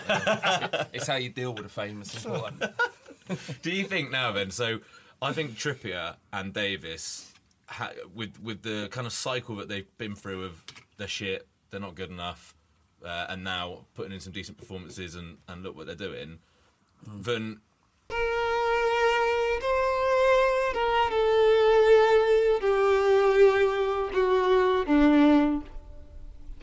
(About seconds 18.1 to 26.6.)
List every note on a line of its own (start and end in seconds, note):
18.10 19.60 A#4
19.61 20.73 C5
20.73 21.10 A#4
21.10 22.60 A4
22.60 24.10 G4
24.13 24.86 F#4
24.86 25.61 D4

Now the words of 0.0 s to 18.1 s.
it. it's how you deal with a famous important. Do you think now then? So I think Trippier and Davis, ha- with with the kind of cycle that they've been through of they're shit, they're not good enough, uh, and now putting in some decent performances and, and look what they're doing. Then,